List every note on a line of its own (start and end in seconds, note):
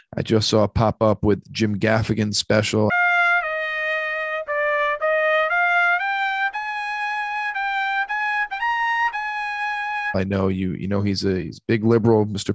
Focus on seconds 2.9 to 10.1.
2.90 3.42 F5
3.42 4.45 D#5
4.47 4.99 D5
5.00 5.49 D#5
5.49 5.99 F5
5.99 6.51 G5
6.53 7.54 G#5
7.54 8.06 G5
8.08 8.47 G#5
8.50 8.59 G5
8.59 9.11 A#5
9.12 10.14 G#5